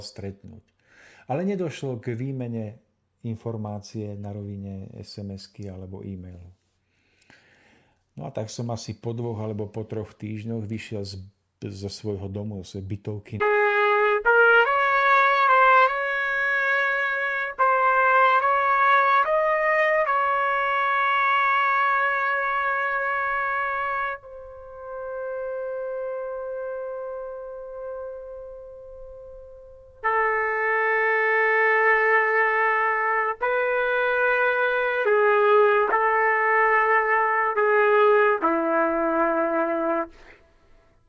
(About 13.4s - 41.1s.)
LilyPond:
\new Staff \with { instrumentName = "trumpet" } { \time 4/4 \tempo 4 = 72 gis'4 ais'8 cis''4 c''8 cis''4~ | cis''4 c''4 cis''4 dis''4 | cis''1~ | cis''4 c''2.~ |
c''1 | a'1 | b'2 gis'4 a'4~ | a'4 gis'4 e'2 | }